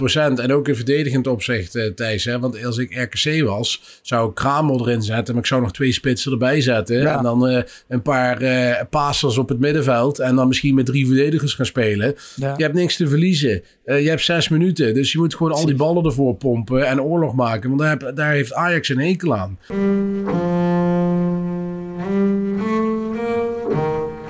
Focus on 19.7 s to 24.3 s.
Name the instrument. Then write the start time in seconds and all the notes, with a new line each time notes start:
double bass
19.70 G3
20.31 F3
22.02 G3
22.59 A3
23.15 A#3
23.73 D#3